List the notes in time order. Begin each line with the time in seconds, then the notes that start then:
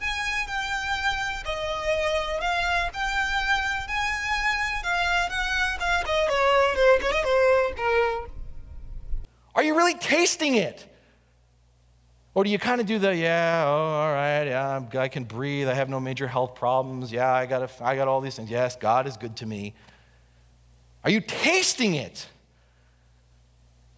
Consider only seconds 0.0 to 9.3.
0.00 G#5
0.47 G5
1.45 D#5
2.40 F5
2.93 G5
3.87 G#5
4.83 F5
5.29 F#5
5.80 F5
6.05 D#5
6.28 C#5
6.75 C5
7.01 C#5
7.12 D#5
7.24 C5
7.77 A#4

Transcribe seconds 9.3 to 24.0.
Are you really tasting it? Or do you kind of do the, yeah, oh, all right, yeah, I can breathe, I have no major health problems, yeah, I got, a, I got all these things, yes, God is good to me. Are you tasting it?